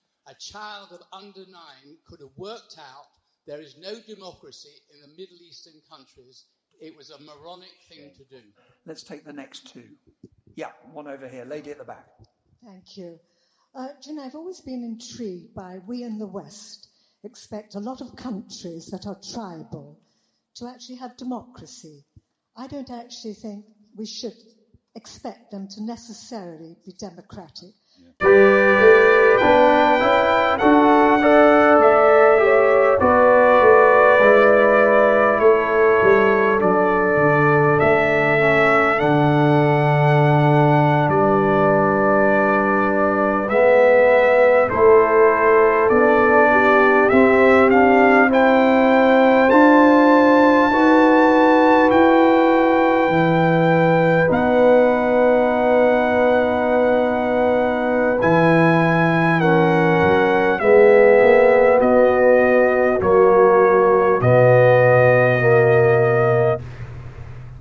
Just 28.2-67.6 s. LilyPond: <<
  \new Staff \with { instrumentName = "trumpet" } { \time 4/4 \tempo 4 = 50 d''4 g''4 fis''4 e''4 | d''2 cis''4 d''4 | e''4 fis''4.~ fis''16 d''4~ d''16~ | d''8. e''4 c''4 d''4 e''16~ |
e''16 f''8 g''4 a''2 g''16~ | g''4.~ g''16 fis''2~ fis''16~ | fis''4 gis''4 fis''4 e''4 | dis''4 cis''4 dis''2 | }
  \new Staff \with { instrumentName = "horn" } { \time 4/4 b'2 a'8 d''4 cis''8 | b'2 a'2~ | a'2~ a'8. b'4~ b'16~ | b'4.~ b'16 a'4. g'8.~ |
g'8. c''2 b'4~ b'16~ | b'1~ | b'2 ais'4 gis'4 | fis'1 | }
  \new Staff \with { instrumentName = "trombone" } { \time 4/4 g'4 d'8 e'8 fis'8 a'4 g'8 | fis'4 e'2 d'4~ | d'8 cis'8 d'2.~ | d'8. b4 e'4 d'4 c'16~ |
c'16 d'8 e'4 f'4 fis'4~ fis'16~ | fis'8. e'4 dis'2~ dis'16~ | dis'4 e'4 cis'4 b4~ | b4 ais4 b4 ais4 | }
  \new Staff \with { instrumentName = "tuba" } { \time 4/4 g8 a8 b8 cis'8 d'4 a4 | b8 a8 gis4 a8 g8 fis8 d8 | a4 d4.~ d16 g4~ g16~ | g8. gis4 a4 b4 c'16~ |
c'4.~ c'16 d'4 dis'4 e'16~ | e'8. e4 b2~ b16~ | b4 e4. fis8 gis8 ais8 | b4 fis4 b,2 | }
>>